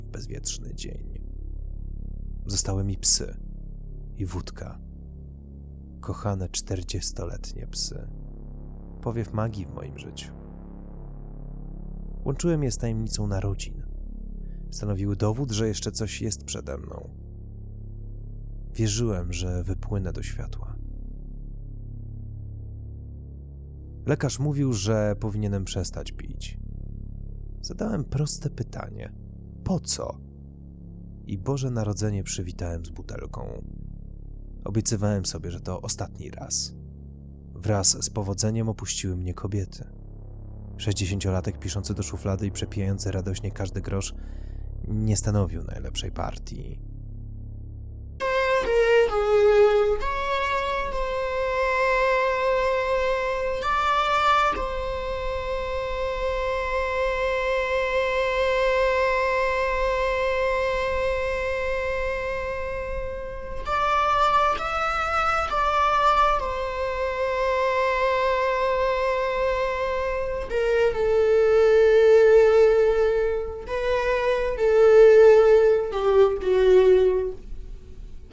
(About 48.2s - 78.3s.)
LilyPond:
\new Staff \with { instrumentName = "viola" } { \time 4/4 \tempo 4 = 66 c''8 ais'8 gis'4 cis''4 c''4~ | c''2 d''4 c''4~ | c''1~ | c''1~ |
c''4 d''4 e''4 d''4 | c''1~ | c''8 ais'8 a'2. | b'4 a'4. g'8 fis'4 | }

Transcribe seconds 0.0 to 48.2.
w bezwietrzny dzień. Zostały mi psy i wódka. Kochane czterdziestoletnie psy. Powiew magii w moim życiu. Łączyłem je z tajemnicą narodzin stanowiły dowód, że jeszcze coś jest przede mną. Wierzyłem, że wypłynę do światła. Lekarz mówił, że powinienem przestać pić. Zadałem proste pytanie: po co? I Boże Narodzenie przywitałem z butelką. Obiecywałem sobie, że to ostatni raz. Wraz z powodzeniem opuściły mnie kobiety. Sześćdziesięciolatek piszący do szuflady i przepijający radośnie każdy grosz nie stanowił najlepszej partii.